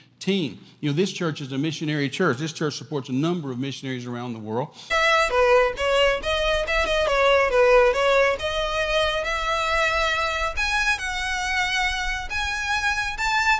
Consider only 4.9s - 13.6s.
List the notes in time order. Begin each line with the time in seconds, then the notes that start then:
4.90 E5
5.30 B4
5.77 C#5
6.22 D#5
6.67 E5
6.86 D#5
7.07 C#5
7.50 B4
7.93 C#5
8.39 D#5
9.24 E5
10.56 G#5
10.98 F#5
12.30 G#5
13.17 A5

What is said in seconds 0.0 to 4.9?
team. You know, this church is a missionary church. This church supports a number of missionaries around the world,